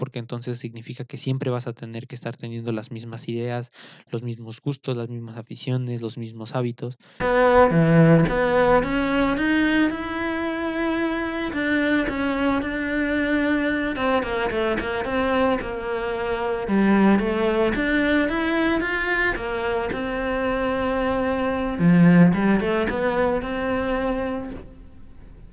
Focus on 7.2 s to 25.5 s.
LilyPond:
\new Staff \with { instrumentName = "cello" } { \time 4/4 \tempo 4 = 111 b4 e4 b4 cis'4 | dis'4 e'2. | d'4 cis'4 d'2~ | d'8 c'8 ais8 a8 ais8 c'4 ais8~ |
ais4. g4 a4 d'8~ | d'8 e'4 f'4 ais4 c'8~ | c'2. f4 | g8 a8 b4 c'2 | }